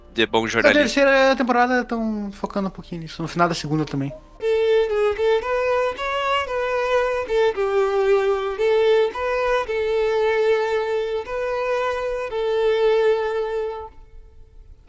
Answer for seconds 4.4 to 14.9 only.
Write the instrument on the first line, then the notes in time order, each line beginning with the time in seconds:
violin
4.40 A4
4.89 G#4
5.17 A4
5.41 B4
5.97 C#5
6.46 B4
7.28 A4
7.55 G4
8.58 A4
9.13 B4
9.66 A4
11.25 B4
12.29 A4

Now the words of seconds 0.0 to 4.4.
de bom Na jornalista. terceira temporada estão focando um pouquinho nisso, no final da segunda também.